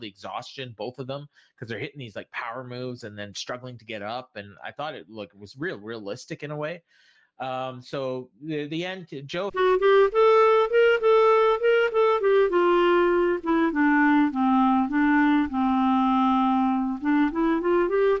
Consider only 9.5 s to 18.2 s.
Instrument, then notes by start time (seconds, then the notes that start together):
clarinet
9.54 F#4
9.79 G4
10.12 A4
10.70 A#4
11.00 A4
11.60 A#4
11.91 A4
12.20 G4
12.49 F4
13.43 E4
13.72 D4
14.31 C4
14.88 D4
15.49 C4
17.00 D4
17.31 E4
17.60 F4
17.88 G4